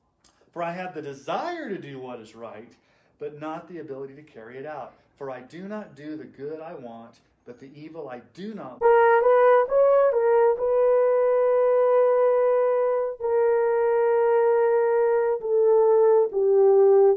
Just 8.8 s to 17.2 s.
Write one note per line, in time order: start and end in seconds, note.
8.81 9.21 A#4
9.21 9.65 B4
9.68 10.12 C#5
10.12 10.56 A#4
10.58 13.20 B4
13.20 15.40 A#4
15.41 16.29 A4
16.32 17.17 G4